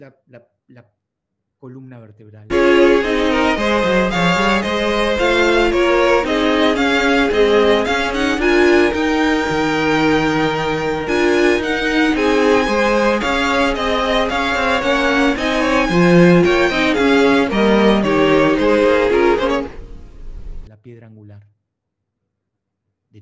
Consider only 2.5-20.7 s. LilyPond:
<<
  \new Staff \with { instrumentName = "violin" } { \time 4/4 \tempo 4 = 112 cis''4 dis''2 f''4 | dis''4 f''4 cis''4 dis''4 | f''4 dis''4 f''8 fis''8 gis''4 | g''1 |
gis''4 fis''4 gis''2 | f''4 dis''4 f''4 fis''4 | gis''2 g''4 f''4 | dis''4 cis''4 c''4 ais'8 c''16 cis''16 | }
  \new Staff \with { instrumentName = "violin" } { \time 4/4 gis'4. ais'8 c''4 cis''4 | c''2 ais'4 gis'4~ | gis'2. ais'4~ | ais'1~ |
ais'2 gis'4 c''4 | cis''4 dis''4 cis''2 | dis''8 cis''8 c''4 cis''8 dis''8 gis'4 | ais'4 g'4 gis'2 | }
  \new Staff \with { instrumentName = "viola" } { \time 4/4 f'4 dis'4 gis'2~ | gis'4 f'2 dis'4 | cis'4 gis4 cis'8 dis'8 f'4 | dis'1 |
f'4 dis'2 gis'4~ | gis'2. cis'4 | dis'4 f'4. dis'8 cis'4 | ais4 dis'2 f'8 cis'8 | }
  \new Staff \with { instrumentName = "cello" } { \time 4/4 cis'4 c'4 gis8 fis8 f8 g8 | gis4 a4 ais4 c'4 | cis'4 c'4 cis'4 d'4 | dis'4 dis2. |
d'4 dis'4 c'4 gis4 | cis'4 c'4 cis'8 c'8 ais4 | c'4 f4 ais8 c'8 cis'4 | g4 dis4 gis8 ais8 cis'8 ais8 | }
>>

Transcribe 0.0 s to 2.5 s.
la, la columna vertebral,